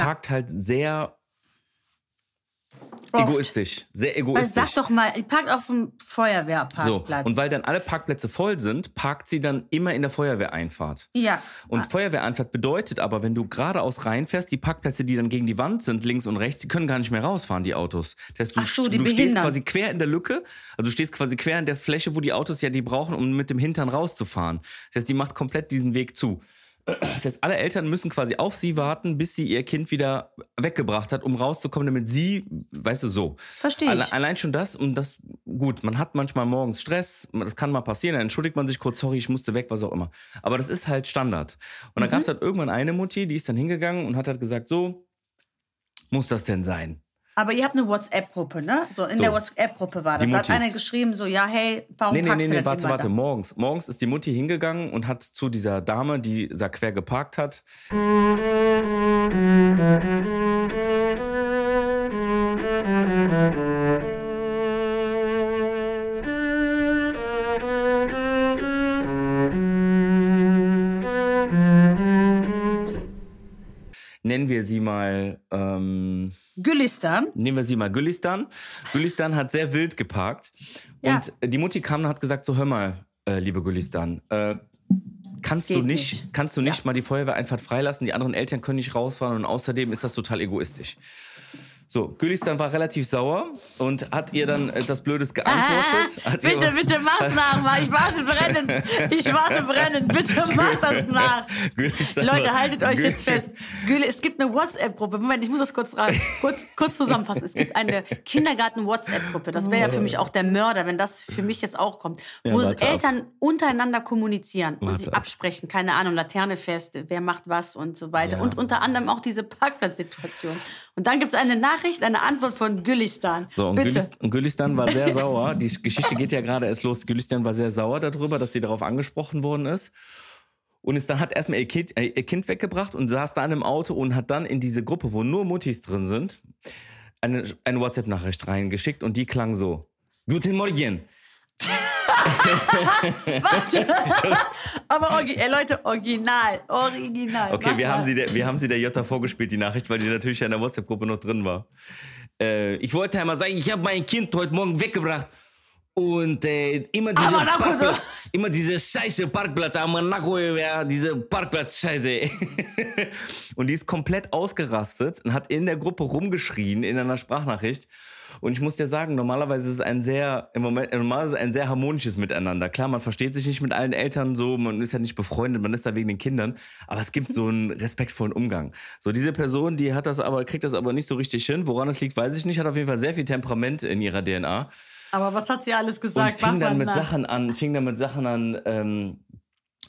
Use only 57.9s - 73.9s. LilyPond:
\new Staff \with { instrumentName = "cello" } { \time 4/4 \tempo 4 = 128 gis4 a4 gis4 fis4 | e8 fis8 gis4 a4 b4~ | b4 gis4 a8 g8 fis8 e8 | d4 a2.~ |
a4.~ a16 d'2 ais16~ | ais8. b4 c'4 cis'4 cis16~ | cis8. fis2.~ fis16 | b4 f4 g4 gis4 | }